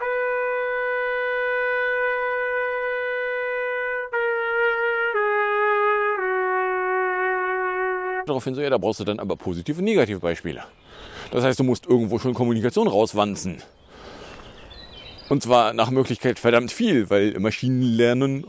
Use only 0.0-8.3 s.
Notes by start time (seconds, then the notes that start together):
0.00 B4
4.12 A#4
5.14 G#4
6.17 F#4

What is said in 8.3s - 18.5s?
darauf hin, so ja, da brauchst du dann aber positive und negative Beispiele. Das heißt, du musst irgendwo schon Kommunikation rauswanzen. Und zwar nach Möglichkeit verdammt viel, weil Maschinenlernen